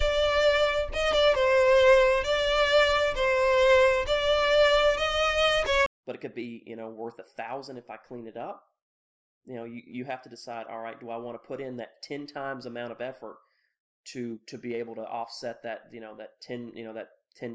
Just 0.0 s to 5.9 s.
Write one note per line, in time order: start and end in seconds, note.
0.00 0.89 D5
0.93 1.13 D#5
1.13 1.35 D5
1.35 2.24 C5
2.24 3.14 D5
3.15 4.05 C5
4.06 4.97 D5
4.97 5.64 D#5
5.66 5.86 C#5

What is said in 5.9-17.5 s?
but it could be, you know, worth a thousand if I clean it up, you know, you, you have to decide, all right, do I want to put in that 10 times amount of effort to to be able to offset that you know that 10 you know that 10